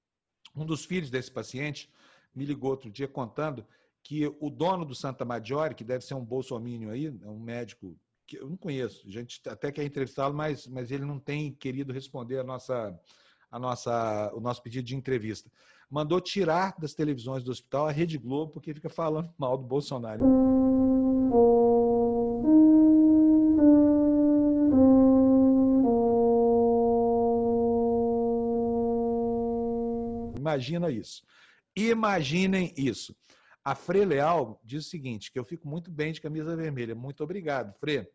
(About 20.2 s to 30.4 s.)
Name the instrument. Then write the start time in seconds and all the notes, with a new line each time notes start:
tuba
20.20 C4
21.31 A#3
22.43 D#4
23.57 D4
24.71 C4
25.83 A#3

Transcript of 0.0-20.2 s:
um dos filhos desse paciente me ligou outro dia contando que o dono do Santa Maggiore, que deve ser um bolsomínio aí, é um médico que eu não conheço, a gente até quer entrevistá-lo, mas, mas ele não tem querido responder a nossa, a nossa, o nosso pedido de entrevista mandou tirar das televisões do hospital a Rede Globo porque fica falando mal do Bolsonaro.